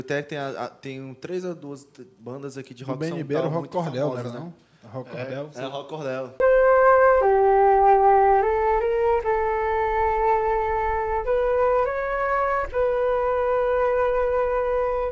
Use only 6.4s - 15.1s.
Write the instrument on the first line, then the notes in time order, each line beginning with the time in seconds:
flute
6.40 C5
7.21 G4
8.41 A4
8.80 A#4
9.23 A4
11.25 B4
11.85 C#5
12.72 B4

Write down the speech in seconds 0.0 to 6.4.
Até tem, a- a- tem um- três ou duas bandas aqui de Do rock BNB São era o Paulo Rock muito Cordel, não famosas, era né? não? Rock Cordel. É, Rock Cordel.